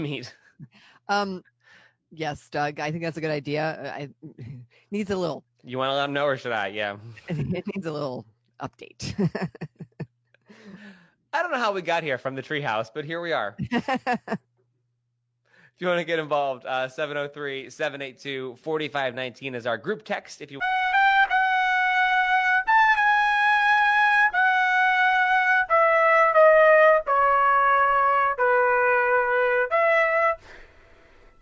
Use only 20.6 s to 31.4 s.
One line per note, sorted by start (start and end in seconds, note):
20.60 20.93 F#5
20.93 21.26 G5
21.29 22.64 F#5
22.67 22.96 A5
22.96 24.31 G#5
24.32 25.67 F#5
25.69 26.33 E5
26.33 27.01 D#5
27.06 28.37 C#5
28.37 29.70 B4
29.70 30.37 E5